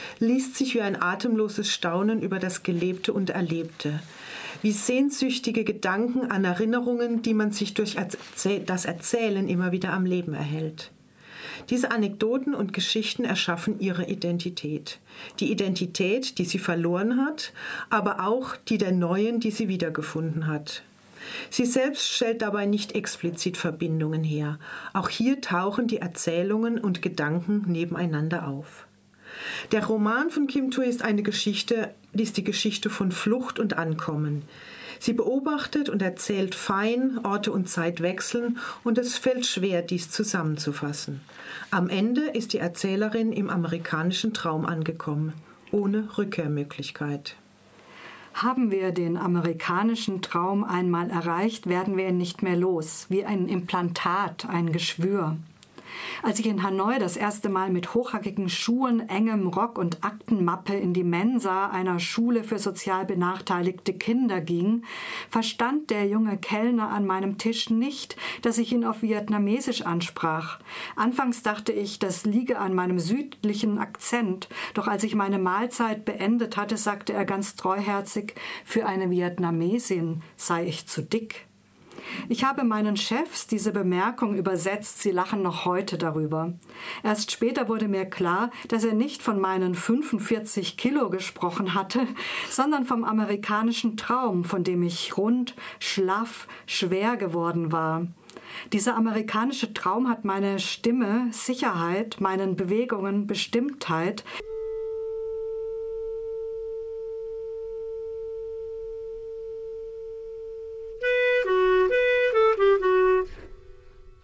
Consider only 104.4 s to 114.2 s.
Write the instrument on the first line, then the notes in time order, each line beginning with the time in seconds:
clarinet
104.40 A4
111.01 B4
111.44 F#4
111.89 B4
112.33 A4
112.57 G4
112.79 F#4